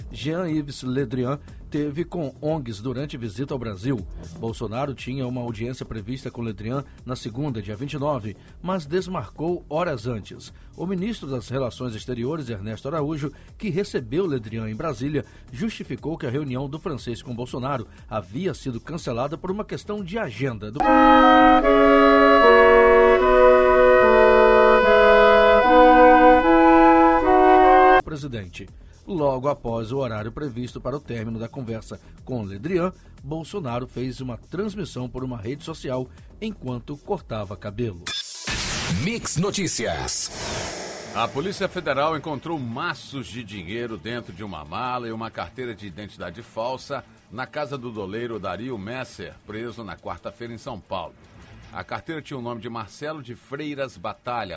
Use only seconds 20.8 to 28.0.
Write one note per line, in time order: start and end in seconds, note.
20.80 21.61 C4
20.80 21.61 D#4
20.80 21.62 D#5
20.80 21.20 G#5
21.20 21.60 F#5
21.61 22.41 C#4
21.61 22.41 G#4
21.61 23.20 C#5
21.61 23.21 E5
22.41 23.17 A#3
22.41 24.82 F#4
23.17 23.97 B3
23.17 27.60 B4
23.17 24.80 D#5
24.01 24.80 A3
24.81 25.61 G#3
24.81 25.62 G#4
24.81 25.60 E5
25.60 26.42 B3
25.60 26.42 D#4
25.60 26.40 F#5
26.42 27.21 E4
26.42 27.22 G#5
27.21 28.00 D#4
27.21 28.00 F#4
27.21 28.00 F#5
27.62 28.00 C5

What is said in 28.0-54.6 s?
presidente. Logo após o horário previsto para o término da conversa com Ledrian, Bolsonaro fez uma transmissão por uma rede social enquanto cortava cabelo. Mix Notícias. A Polícia Federal encontrou maços de dinheiro dentro de uma mala e uma carteira de identidade falsa na casa do doleiro Dario Messer, preso na quarta-feira em São Paulo. A carteira tinha o nome de Marcelo de Freiras Batalha.